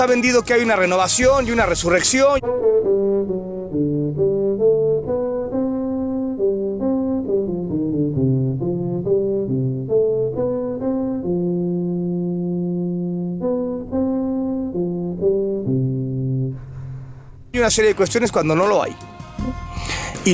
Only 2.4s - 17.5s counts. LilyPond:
\new Staff \with { instrumentName = "tuba" } { \time 4/4 \tempo 4 = 136 b8 a8 g4 fis4 d4 | g4 a4 b4 c'4~ | c'4 g4 c'4 g8 f8 | dis8 d8 c4 f4 g4 |
c4 a4 b4 c'4 | f1~ | f4 b4 c'2 | f4 g4 c2 | }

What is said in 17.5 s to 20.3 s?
y una serie de cuestiones cuando no lo hay. Y